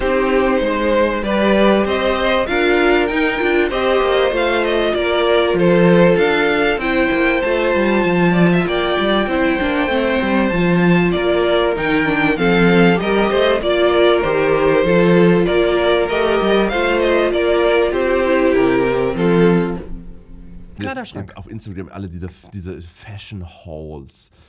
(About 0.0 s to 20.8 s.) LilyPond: <<
  \new Staff \with { instrumentName = "violin" } { \time 4/4 \tempo 4 = 97 c''2 d''4 dis''4 | f''4 g''4 dis''4 f''8 dis''8 | d''4 c''4 f''4 g''4 | a''2 g''2~ |
g''4 a''4 d''4 g''4 | f''4 dis''4 d''4 c''4~ | c''4 d''4 dis''4 f''8 dis''8 | d''4 c''4 ais'4 a'4 | }
  \new Staff \with { instrumentName = "violin" } { \time 4/4 g'4 c''4 b'4 c''4 | ais'2 c''2 | ais'4 a'2 c''4~ | c''4. d''16 e''16 d''4 c''4~ |
c''2 ais'2 | a'4 ais'8 c''8 d''8 ais'4. | a'4 ais'2 c''4 | ais'4 g'2 f'4 | }
  \new Staff \with { instrumentName = "viola" } { \time 4/4 dis'2 g'2 | f'4 dis'8 f'8 g'4 f'4~ | f'2. e'4 | f'2. e'8 d'8 |
c'4 f'2 dis'8 d'8 | c'4 g'4 f'4 g'4 | f'2 g'4 f'4~ | f'4. e'4 c'4. | }
  \new Staff \with { instrumentName = "cello" } { \time 4/4 c'4 gis4 g4 c'4 | d'4 dis'8 d'8 c'8 ais8 a4 | ais4 f4 d'4 c'8 ais8 | a8 g8 f4 ais8 g8 c'8 ais8 |
a8 g8 f4 ais4 dis4 | f4 g8 a8 ais4 dis4 | f4 ais4 a8 g8 a4 | ais4 c'4 c4 f4 | }
>>